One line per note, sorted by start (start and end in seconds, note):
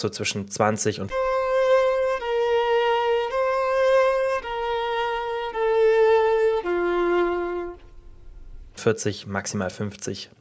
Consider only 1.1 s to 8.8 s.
1.10 2.19 C5
2.19 3.30 A#4
3.30 4.41 C5
4.42 5.52 A#4
5.52 6.63 A4
6.63 7.74 F4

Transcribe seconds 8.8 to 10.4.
40, maximal 50